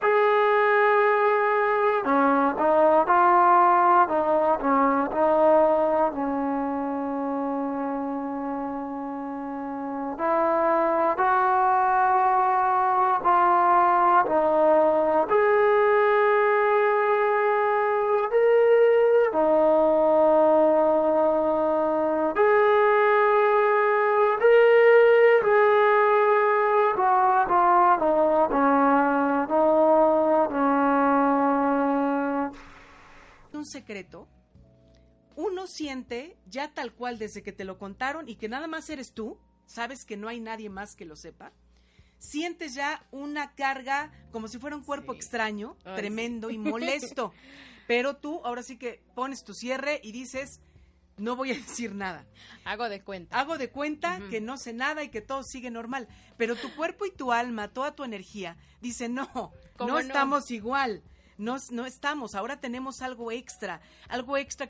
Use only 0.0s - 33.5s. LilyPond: \new Staff \with { instrumentName = "trombone" } { \time 4/4 \tempo 4 = 59 gis'2 cis'8 dis'8 f'4 | dis'8 cis'8 dis'4 cis'2~ | cis'2 e'4 fis'4~ | fis'4 f'4 dis'4 gis'4~ |
gis'2 ais'4 dis'4~ | dis'2 gis'2 | ais'4 gis'4. fis'8 f'8 dis'8 | cis'4 dis'4 cis'2 | }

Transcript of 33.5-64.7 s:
un secreto, uno siente ya tal cual desde que te lo contaron y que nada más eres tú, sabes que no hay nadie más que lo sepa, sientes ya una carga como si fuera un cuerpo Sí. extraño, Ay, tremendo y molesto. Pero tú ahora sí que pones tu cierre y dices, no voy a decir nada. Hago de cuenta. Hago de cuenta que no sé nada y que todo sigue normal. Pero tu cuerpo y tu alma, toda tu energía, dice, no, ¿Cómo no no? estamos igual. No, no estamos, ahora tenemos algo extra, algo extra